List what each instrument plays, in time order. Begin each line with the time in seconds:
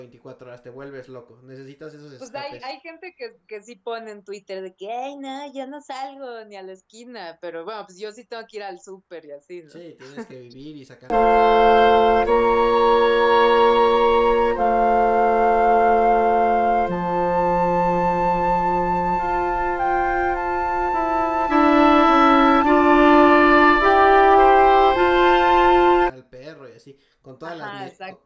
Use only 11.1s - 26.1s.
11.10 bassoon A3, clarinet F4, oboe C5, flute F5
12.25 bassoon A#3, oboe C#5, flute A#5
14.54 bassoon A3, oboe C5, flute F5
16.87 bassoon F3, flute A5
19.17 bassoon F4
19.78 flute G5
20.35 flute A5
20.93 bassoon E4
21.48 bassoon D4, clarinet E4, oboe E5
22.07 bassoon C#4
22.62 bassoon D4, clarinet F4, oboe D5
23.79 bassoon E4, clarinet G4, flute G5
24.37 oboe C5
24.94 clarinet F4, bassoon F4, flute A5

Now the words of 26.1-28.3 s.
al perro y así, con todas las Ajá, con,